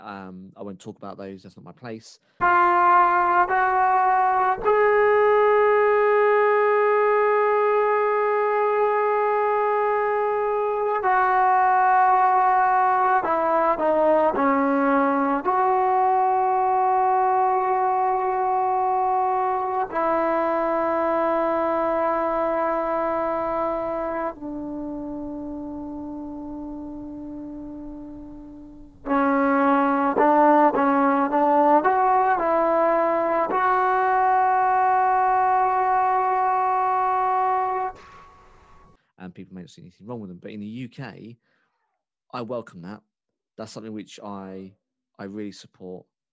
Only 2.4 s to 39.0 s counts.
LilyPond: \new Staff \with { instrumentName = "trombone" } { \time 4/4 \tempo 4 = 54 f'4 fis'4 gis'2~ | gis'2.~ gis'8. fis'16~ | fis'4.~ fis'16 e'8 dis'8 cis'4 fis'16~ | fis'2.~ fis'8. e'16~ |
e'2.~ e'8. d'16~ | d'1 | cis'4 d'8 cis'8 d'8 fis'8 e'4 | fis'1 | }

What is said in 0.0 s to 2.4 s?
Um, I won't talk about those. That's not my place.